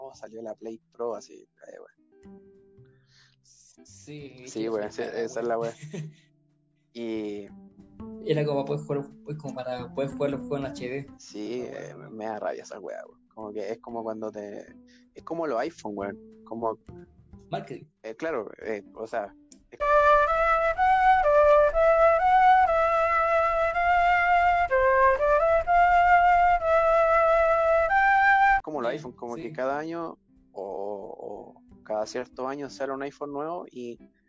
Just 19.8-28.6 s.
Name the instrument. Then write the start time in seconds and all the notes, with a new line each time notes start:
flute
19.80 D5
20.26 E5
20.75 F#5
21.23 D5
21.73 E5
22.18 F#5
22.66 E5
23.73 F5
24.69 C5
25.18 D5
25.39 E5
25.66 F5
26.60 E5
27.88 G5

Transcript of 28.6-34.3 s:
como los Sí, iPhone, como sí. que cada año o, o cada cierto año sale un iPhone nuevo y